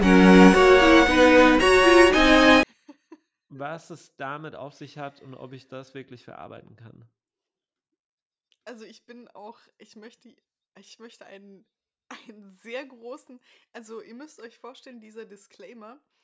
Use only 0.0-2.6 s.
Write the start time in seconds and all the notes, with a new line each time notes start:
0.00 F#3 C#4 A#4 F#5
0.53 A#3 F#4 C#5
0.80 E4
1.06 B3 D#4 B4
1.58 F#4 C#5 A#5
1.83 F4
2.10 C4 D#4 D#5 G#5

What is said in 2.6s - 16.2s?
was es damit auf sich hat und ob ich das wirklich verarbeiten kann. Also ich bin auch, ich möchte, ich möchte einen, einen sehr großen, also ihr müsst euch vorstellen, dieser Disclaimer